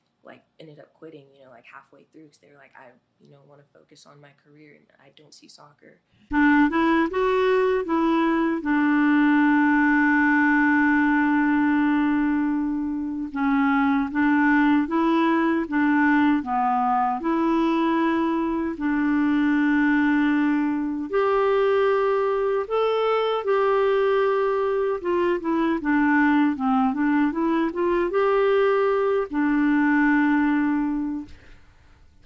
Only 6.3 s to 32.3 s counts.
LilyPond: \new Staff \with { instrumentName = "clarinet" } { \time 4/4 \tempo 4 = 77 d'8 e'8 fis'4 e'4 d'4~ | d'1~ | d'4 cis'4 d'4 e'4 | d'4 b4 e'2 |
d'2. g'4~ | g'4 a'4 g'2 | f'8 e'8 d'4 c'8 d'8 e'8 f'8 | g'4. d'2~ d'8 | }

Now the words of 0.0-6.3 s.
like ended up quitting, you know, like halfway through because they were like, I you know want to focus on my career, and I don't see soccer